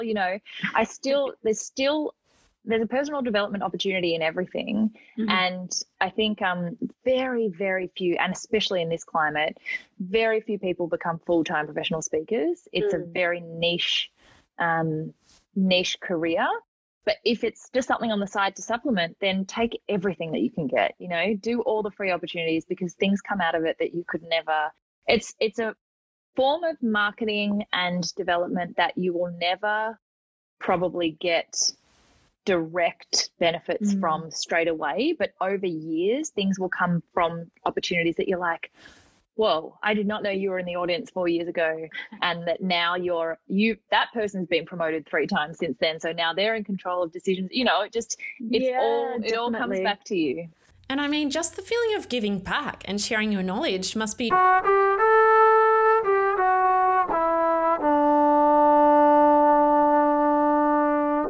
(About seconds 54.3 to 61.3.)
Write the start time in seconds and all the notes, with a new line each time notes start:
54.30 F#4
54.64 G4
54.98 A4
56.03 G4
56.37 F#4
57.11 E4
57.80 D4